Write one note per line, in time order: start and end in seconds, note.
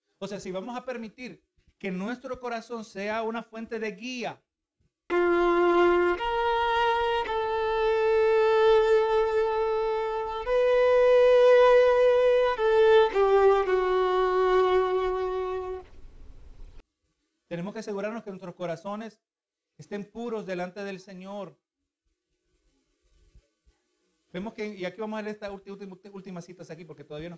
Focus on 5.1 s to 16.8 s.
5.10 6.17 F4
6.18 7.25 A#4
7.26 10.45 A4
10.45 12.57 B4
12.57 13.10 A4
13.13 13.66 G4
13.66 15.80 F#4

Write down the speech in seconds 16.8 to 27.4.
tenemos que asegurarnos que nuestros corazones estén puros delante del Señor. Vemos que, y aquí vamos a ver esta última, última cita aquí, porque todavía nos